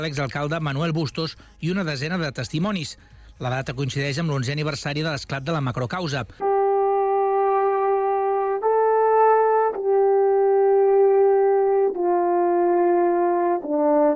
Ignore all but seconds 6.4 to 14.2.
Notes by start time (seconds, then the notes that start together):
6.40 G4
8.62 A4
9.73 G4
11.94 F4
13.62 D4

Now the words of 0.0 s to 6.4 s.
l'exalcalde Manuel Bustos i una desena de testimonis. La data coincideix amb l'11è aniversari de l'esclat de la macrocausa.